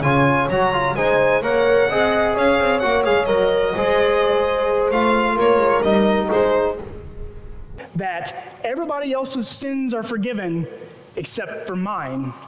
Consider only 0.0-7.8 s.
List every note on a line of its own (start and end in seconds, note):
0.00 0.47 C#3
0.00 0.49 F4
0.00 0.95 C#5
0.00 0.48 G#5
0.49 0.95 F#3
0.49 0.72 F#4
0.49 0.95 A#5
0.72 0.95 F4
0.95 1.42 G#3
0.95 1.42 D#4
0.95 1.42 C5
0.95 1.42 G#5
1.42 1.88 A#3
1.42 1.89 A#4
1.42 1.89 C#5
1.42 2.36 F#5
1.89 2.35 C4
1.89 2.81 G#4
1.89 2.34 D#5
2.34 2.59 C#4
2.34 3.73 C#5
2.34 2.79 F5
2.59 2.82 C4
2.79 3.06 A#3
2.79 3.04 F#4
2.79 3.02 F#5
3.04 3.27 G#3
3.04 3.26 G#4
3.04 3.25 F5
3.25 3.74 F#3
3.25 3.73 A#4
3.25 4.88 D#5
3.75 4.91 G#3
3.75 4.92 G#4
3.75 5.35 C5
4.91 5.37 A3
4.91 5.83 F4
4.91 5.37 F5
5.35 5.56 A#3
5.35 6.27 A#4
5.35 5.82 C#5
5.56 5.80 G#3
5.82 6.29 G3
5.82 6.76 D#4
5.82 6.29 D#5
6.27 6.78 G#3
6.27 6.74 G#4
6.27 6.78 C5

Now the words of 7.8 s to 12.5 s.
that everybody else's sins are forgiven except for mine